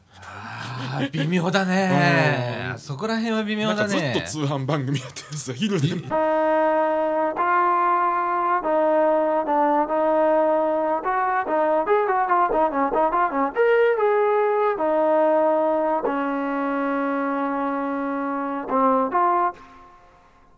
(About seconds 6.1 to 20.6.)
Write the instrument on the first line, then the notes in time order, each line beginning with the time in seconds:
trombone
6.10 D#4
7.37 F4
8.63 D#4
9.46 D4
9.87 D#4
11.04 F#4
11.47 D#4
11.86 G#4
12.07 F#4
12.28 F4
12.52 D#4
12.71 C#4
12.94 D#4
13.12 F4
13.31 C#4
13.55 A#4
13.97 G#4
14.77 D#4
16.05 C#4
18.69 C4
19.11 F4